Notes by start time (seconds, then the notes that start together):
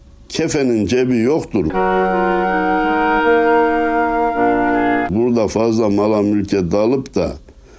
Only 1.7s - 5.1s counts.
1.70 F#3 F#4 A#4 F#5
2.09 F4
2.47 D#4
2.82 G#3
3.23 A#3 F5
4.33 A#2 D4
4.73 G#4